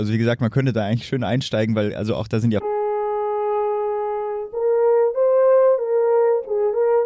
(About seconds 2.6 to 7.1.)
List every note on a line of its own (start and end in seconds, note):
2.60 4.50 G#4
4.53 5.14 A#4
5.14 5.78 C5
5.78 6.42 A#4
6.46 6.73 G#4
6.73 7.05 A#4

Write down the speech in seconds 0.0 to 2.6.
Also wie gesagt, man könnte da eigentlich schön einsteigen, weil also auch da sind ja